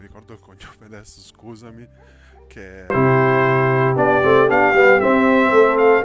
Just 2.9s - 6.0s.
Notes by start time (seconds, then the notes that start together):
2.90 C3 E4 G4 C5
3.96 B3 D4 D5
4.22 A3 C4
4.48 B3 D4 F5
4.73 G3 B3
5.00 C4 E5
5.51 A3 A4
5.78 F5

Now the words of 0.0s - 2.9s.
ricordo il cognome adesso, scusami, che